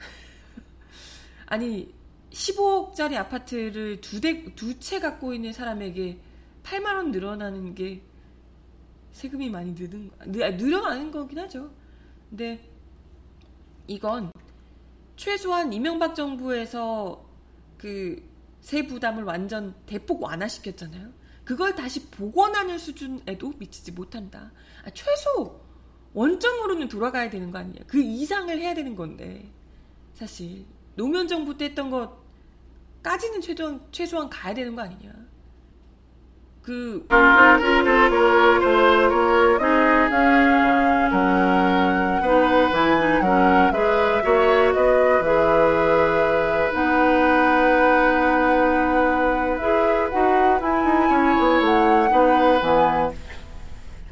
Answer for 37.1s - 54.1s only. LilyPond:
<<
  \new Staff \with { instrumentName = "flute" } { \time 4/4 \tempo 4 = 120 ais'4. c''8 cis''4 c''4 | cis''4 dis''4 f''2 | fis''2.~ fis''16 gis''8.~ | gis''16 fis''4 e''2 dis''8.~ |
dis''16 e''2. fis''8.~ | fis''1~ | fis''4 e''4 fis''4 gis''4~ | gis''4 fis''2 gis''4 | }
  \new Staff \with { instrumentName = "oboe" } { \time 4/4 f'4 ais'8 a'8 ais'4 c''4 | ais'4 gis'2. | ais'2~ ais'16 b'4.~ b'16~ | b'16 ais'4 b'4 cis''4 b'8.~ |
b'1~ | b'1~ | b'1 | cis''2 b'2 | }
  \new Staff \with { instrumentName = "clarinet" } { \time 4/4 cis'8 dis'8 f'2.~ | f'4 dis'4 cis'2~ | cis'2~ cis'16 dis'4 e'8 dis'16~ | dis'16 cis'4 gis'4 fis'4.~ fis'16~ |
fis'16 gis'2. dis'8.~ | dis'1~ | dis'4 gis'4 fis'4 e'4~ | e'2 dis'4 b4 | }
  \new Staff \with { instrumentName = "bassoon" } { \time 4/4 ais8 c'8 cis'8 c'8 ais4 a4 | ais4 c'4 cis'4 cis4 | fis2~ fis16 b4 e8.~ | e16 fis4 gis4 ais4 b8.~ |
b16 e2. b8.~ | b1~ | b4 e'4 dis'4 e'8 dis'8 | cis'8 b8 a4 b4 e4 | }
>>